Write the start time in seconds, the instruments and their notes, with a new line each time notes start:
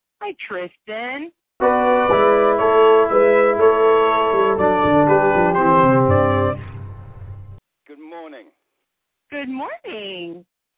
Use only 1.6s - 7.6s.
1.60 tuba B3, trombone F#4, horn B4, trumpet D5
2.11 tuba G#3, trombone E4
2.57 tuba A3, horn A4, trumpet C#5
3.08 tuba G#3, horn B4, trumpet E5
3.57 tuba A3, horn A4, trumpet C#5
4.32 tuba G3
4.57 tuba F#3, trombone D4, trumpet D5
4.84 tuba D3
5.07 tuba G3, horn G4, trumpet B4
5.34 tuba F3
5.54 tuba E3, trombone C4, trumpet C5
5.83 tuba C3
6.06 tuba G2, trumpet D5